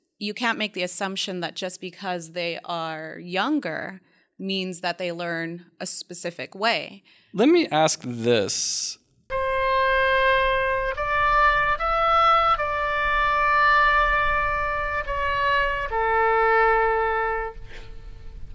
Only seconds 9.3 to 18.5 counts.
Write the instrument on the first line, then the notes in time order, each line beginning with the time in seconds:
oboe
9.30 C5
10.96 D5
11.78 E5
12.57 D5
15.06 C#5
15.90 A4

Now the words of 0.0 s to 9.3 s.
you can't make the assumption that just because they are younger means that they learn a specific way. Let me ask this